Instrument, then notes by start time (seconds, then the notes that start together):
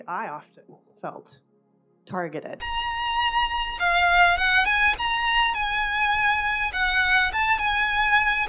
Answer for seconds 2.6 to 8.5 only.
violin
2.60 A#5
3.79 F5
4.37 F#5
4.65 G#5
4.97 A#5
5.54 G#5
6.73 F#5
7.32 A5
7.58 G#5